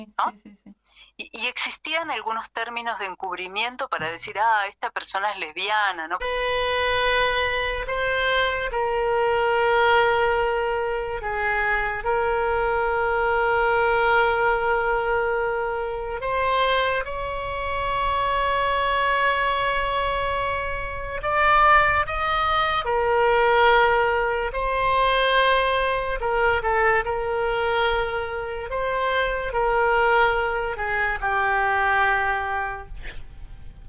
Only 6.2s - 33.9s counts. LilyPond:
\new Staff \with { instrumentName = "oboe" } { \time 4/4 \tempo 4 = 72 b'2 c''4 ais'4~ | ais'2 gis'4 ais'4~ | ais'1 | c''4 cis''2.~ |
cis''2 d''4 dis''4 | ais'2 c''2 | ais'8 a'8 ais'2 c''4 | ais'4. gis'8 g'2 | }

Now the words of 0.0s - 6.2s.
y, y, existían algunos términos de encubrimiento para decir, ah, esta persona es lesbiana, ¿no?